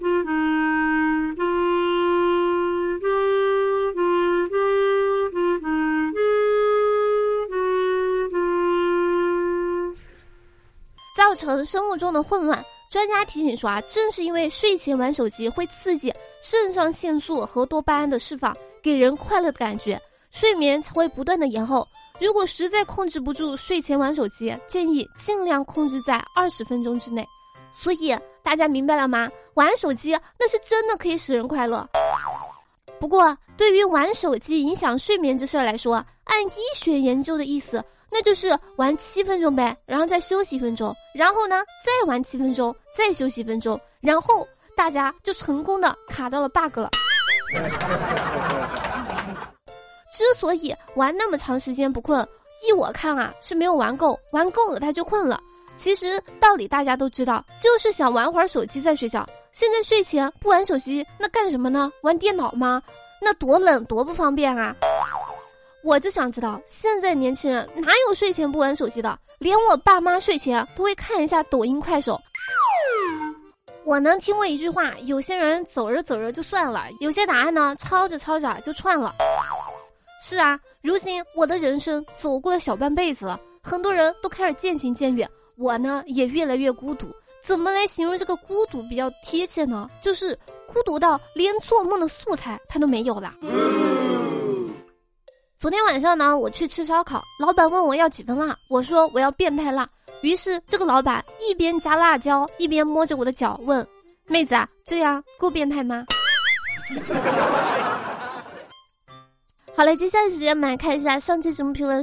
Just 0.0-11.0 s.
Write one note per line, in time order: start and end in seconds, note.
0.00 0.24 F4
0.24 1.33 D#4
1.36 3.00 F4
3.00 3.93 G4
3.93 4.48 F4
4.49 5.31 G4
5.32 5.59 F4
5.59 6.12 D#4
6.12 7.48 G#4
7.48 8.30 F#4
8.30 9.93 F4